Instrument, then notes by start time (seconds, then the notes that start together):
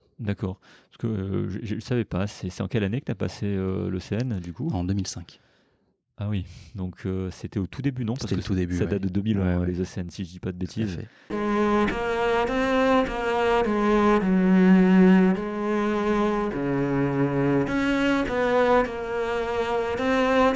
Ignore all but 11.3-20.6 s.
cello
11.30 G#3
11.90 A#3
12.47 C4
13.07 A#3
13.64 G#3
14.21 F#3
15.35 G#3
16.53 C#3
17.67 C#4
18.28 B3
18.85 A#3
19.97 C4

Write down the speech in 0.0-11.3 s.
D'accord. Parce que je ne savais pas, c'est en quelle année que tu as passé le CN du coup? En 2005. Ah oui, donc c'était au tout début, non? C'était le tout début. Ça date de 2000, les ECN, si je dis pas de bêtises.